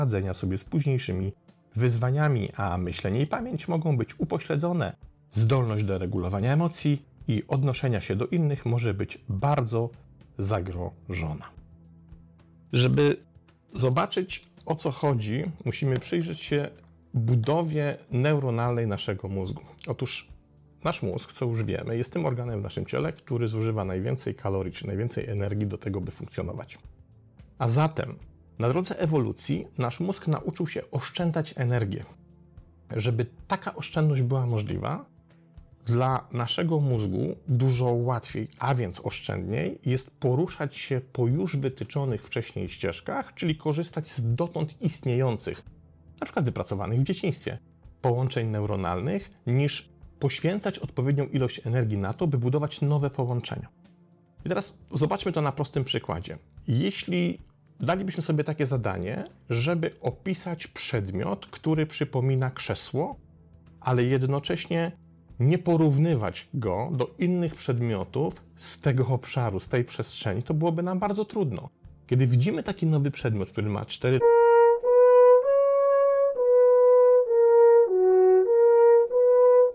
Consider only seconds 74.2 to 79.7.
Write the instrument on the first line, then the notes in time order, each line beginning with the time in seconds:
horn
74.20 A#4
74.83 B4
75.42 C#5
76.35 B4
77.26 A#4
77.87 F#4
78.45 A#4
79.10 B4